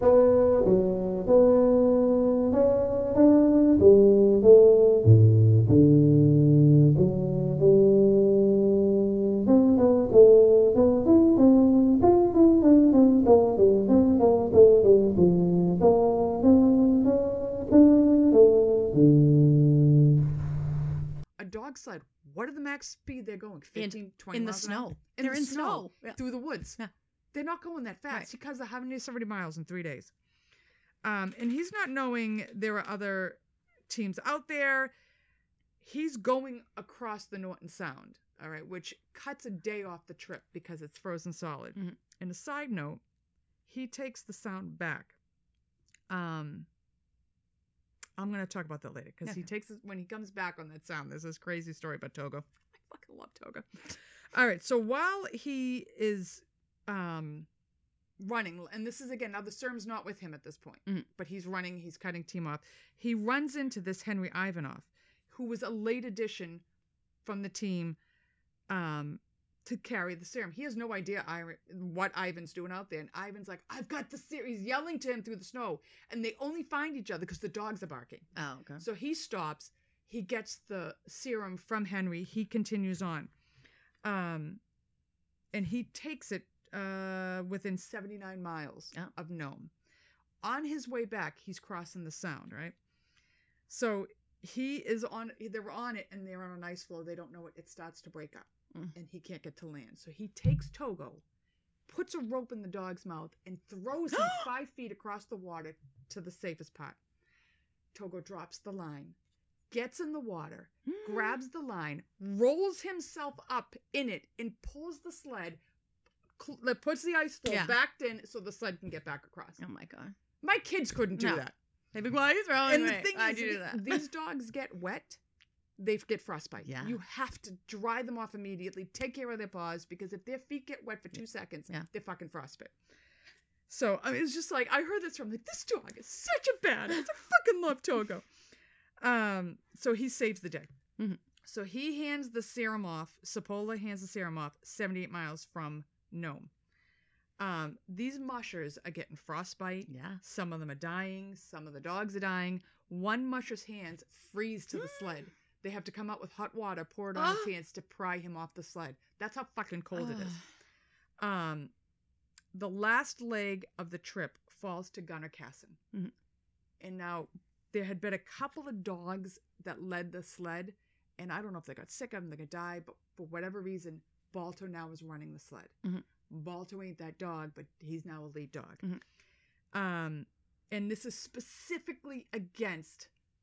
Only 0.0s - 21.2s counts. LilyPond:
\new Staff \with { instrumentName = "tuba" } { \time 4/4 \tempo 4 = 95 b4 fis4 b2 | cis'4 d'4 g4 a4 | a,4 d2 fis4 | g2. c'8 b8 |
a4 b8 e'8 c'4 f'8 e'8 | d'8 c'8 ais8 g8 c'8 ais8 a8 g8 | f4 ais4 c'4 cis'4 | d'4 a4 d2 | }